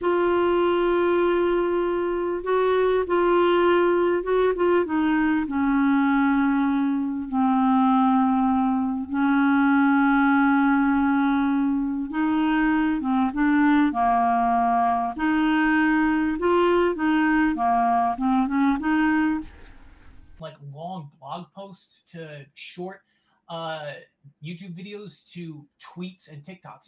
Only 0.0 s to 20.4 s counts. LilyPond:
\new Staff \with { instrumentName = "clarinet" } { \time 4/4 \tempo 4 = 99 f'1 | fis'4 f'2 fis'8 f'8 | dis'4 cis'2. | c'2. cis'4~ |
cis'1 | dis'4. c'8 d'4 ais4~ | ais4 dis'2 f'4 | dis'4 ais4 c'8 cis'8 dis'4 | }